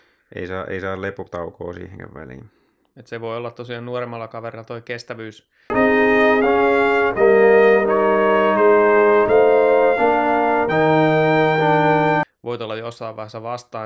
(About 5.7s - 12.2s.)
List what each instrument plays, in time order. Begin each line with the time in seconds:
5.70 tuba C4, trombone D#4, horn G#4, trumpet D#5
6.41 tuba C#4, trombone C#4, trumpet F5
7.15 tuba G3, trombone A#3, horn A#4, trumpet D#5
7.84 trombone D#4, trumpet C#5
8.54 tuba G#3, horn G#4, trumpet C5
9.26 tuba A3, horn C5, trumpet F5
9.97 tuba A#3, trombone D4, horn A#4
10.67 tuba D#3, trombone D#4, trumpet G5
11.59 trombone D4